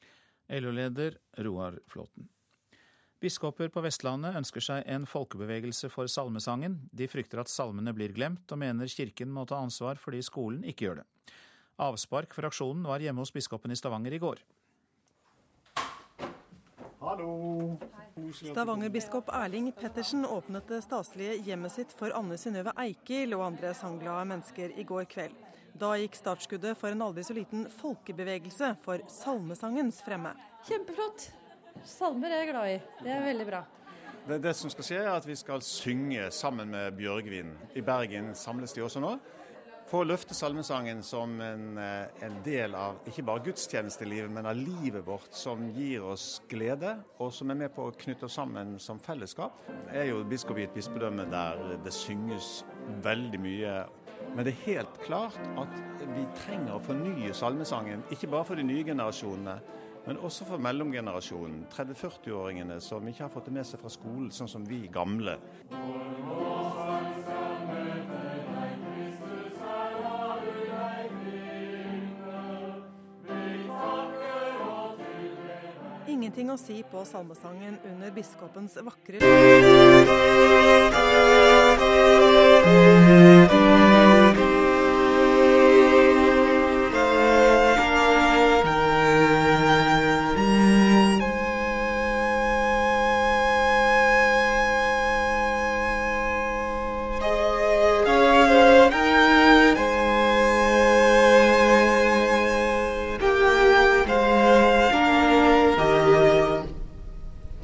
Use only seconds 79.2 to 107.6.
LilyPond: <<
  \new Staff \with { instrumentName = "violin" } { \time 4/4 \tempo 4 = 70 c''8 d''8 dis''4 f''4 dis''8 d''8 | dis''4 d''4 c''2~ | c''4 f''2 g''4~ | g''4 ais''4 gis''2~ |
gis''1~ | gis''4 dis''4 f''4 g''4 | gis''1 | g''4 f''2 dis''4 | }
  \new Staff \with { instrumentName = "violin" } { \time 4/4 g'4 c''4 d''4 c''4~ | c''4 b'4 g'2~ | g'4 c''4 ais'2~ | ais'2 c''2~ |
c''1~ | c''2 cis''8 c''8 ais'4 | c''1 | g'4 c''4 ais'2 | }
  \new Staff \with { instrumentName = "viola" } { \time 4/4 dis'8 f'8 g'4 gis'4 g'4 | gis'8 f'8 d'8 dis'16 f'16 dis'2~ | dis'2 d'4 dis'4~ | dis'1~ |
dis'1~ | dis'4 gis'2 dis'4~ | dis'1~ | dis'2 d'4 g'4 | }
  \new Staff \with { instrumentName = "cello" } { \time 4/4 c4 c'4 b4 c'4 | f4 g4 c'2~ | c'4 a4 ais4 dis4~ | dis4 g4 gis2~ |
gis1~ | gis2 cis'4 dis'4 | gis1 | ais4 gis4 ais4 dis4 | }
>>